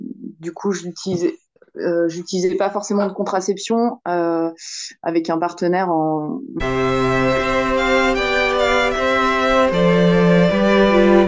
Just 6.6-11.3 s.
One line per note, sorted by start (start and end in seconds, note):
6.60 7.35 C3
6.60 9.72 G4
6.60 8.16 C5
6.60 7.76 E5
7.39 8.16 C4
7.76 8.14 F5
8.14 8.94 B3
8.14 8.94 D5
8.14 8.53 G5
8.59 8.90 F5
8.90 9.71 C4
8.90 9.68 E5
8.96 10.50 C5
9.71 10.49 F3
9.71 10.49 A4
9.71 11.28 D5
10.50 11.28 G3
10.50 10.91 G4
10.50 11.28 B4
10.91 11.28 F4